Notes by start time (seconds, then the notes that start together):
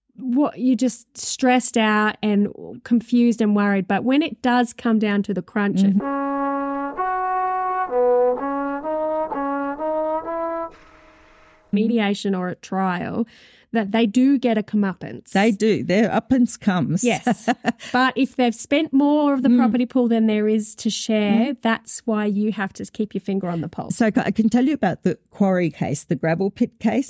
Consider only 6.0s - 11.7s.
6.00 C#4
6.96 F#4
7.88 B3
8.39 C#4
8.82 D#4
9.33 C#4
9.78 D#4
10.23 E4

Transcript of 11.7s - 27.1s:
mediation or a trial, that they do get a comeuppance. they do. Their up and comes. Yes. but if they've spent more of the mm. property pool than there is to share, mm. that's why you have to keep your finger on the pulse. So I can tell you about the quarry case, the gravel pit case.